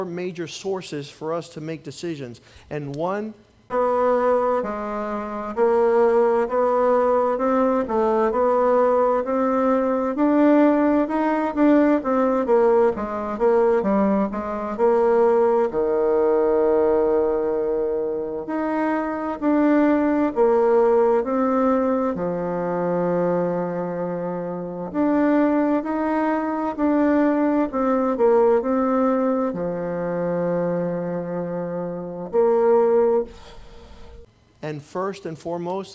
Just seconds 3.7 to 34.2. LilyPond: \new Staff \with { instrumentName = "bassoon" } { \time 4/4 \tempo 4 = 65 b4 gis4 ais4 b4 | c'8 a8 b4 c'4 d'4 | dis'8 d'8 c'8 ais8 gis8 ais8 g8 gis8 | ais4 dis2. |
dis'4 d'4 ais4 c'4 | f2. d'4 | dis'4 d'4 c'8 ais8 c'4 | f2. ais4 | }